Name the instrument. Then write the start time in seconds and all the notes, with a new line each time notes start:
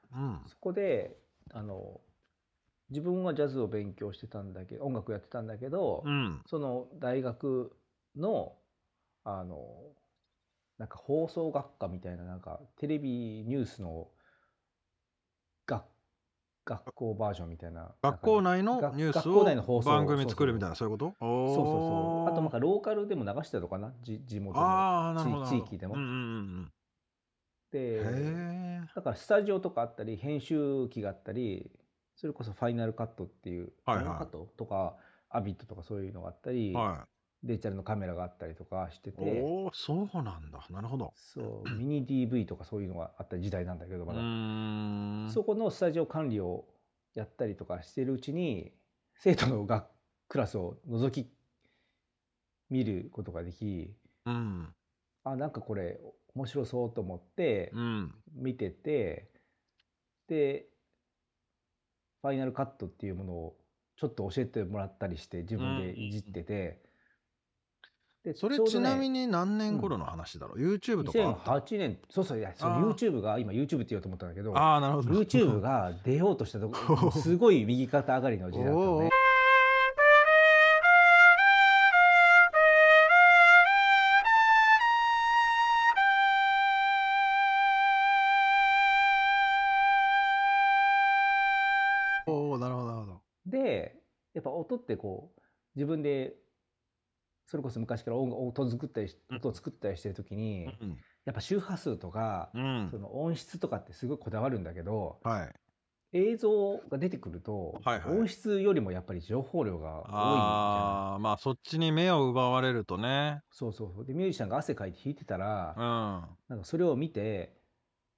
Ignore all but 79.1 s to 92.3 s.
trumpet
79.10 C5
79.97 D5
80.24 D#5
80.82 F5
81.37 G5
81.92 F5
82.53 D#5
83.08 F5
83.65 G5
84.24 A5
84.79 A#5
85.95 G5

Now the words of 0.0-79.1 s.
うん。そこであの自分はジャズを勉強してたんだけど音楽やってたんだけど、うん。その大学のあのなんか放送学科みたいななんかテレビニュースの学学校バージョンみたいな学校内の学ニュース学校内の放送を番組作るみたいな、そういうこと？そうそうそう。あとなんか、かローカルでも流してたのかな？じ地元。の地地域でも、うんうんうんでだからスタジオとかあったり編集機があったりそれこそファイナルカットっていう、ファイナルカットとかアビットとかそういうのがあったり、え。はデジタルのカメラがあったりとかしてい。ておお、そうなんだ。なるほど。そうミニ DV とかそういうのがあった時代なんだけどうまだ。そこのスタジオ管理をやったりとかしてるうちに生徒の学クラスを覗き見ることができうん。あなんかこれ面白そうと思ってうん。見てて、でファイナルカットっていうものをちょっと教えてもらったりして自分でいじってて、でそれちなみに何年頃の話だろう、YouTube とかあった？2008年。そうそういやそうあー YouTube が今 YouTube って言おうと思ったんだけどああなるほど。YouTube が 出ようとしたとこすごい右肩上がりの時代だったのね。